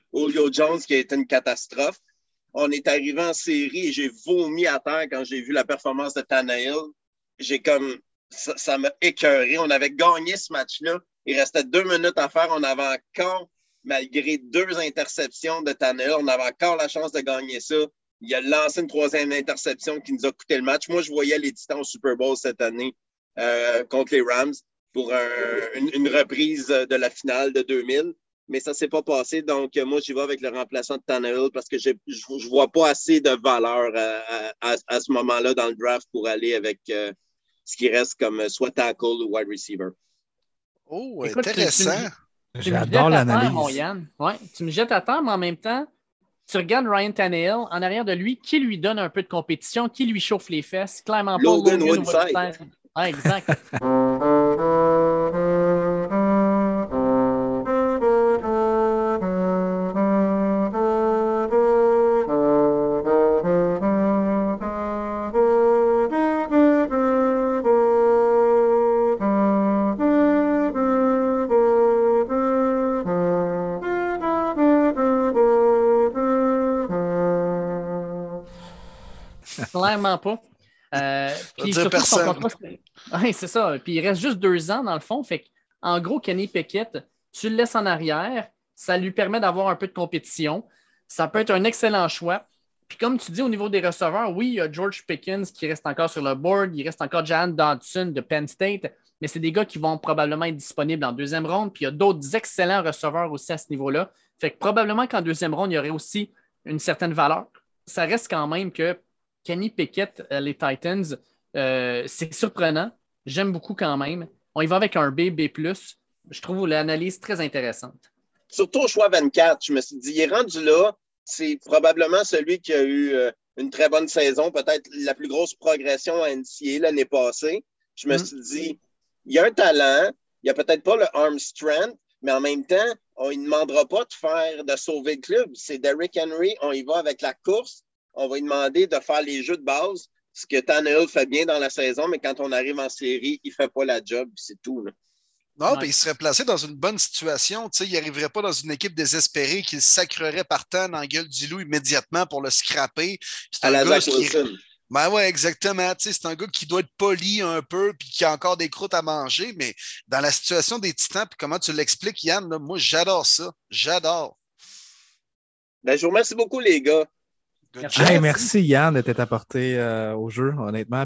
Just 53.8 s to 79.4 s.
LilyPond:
\new Staff \with { instrumentName = "bassoon" } { \time 4/4 \tempo 4 = 78 c8 d8 e4 f4 g4 | c4 c'8 ais8 a4 fis4 | g4 a4 ais4 d4 | dis8 f8 g4 gis4 ais4 |
dis'8 d'8 c'4 ais2 | g4 d'4 c'4 ais4 | c'4 f4 f'8 e'8 d'8 c'8 | ais4 c'4 f2 | }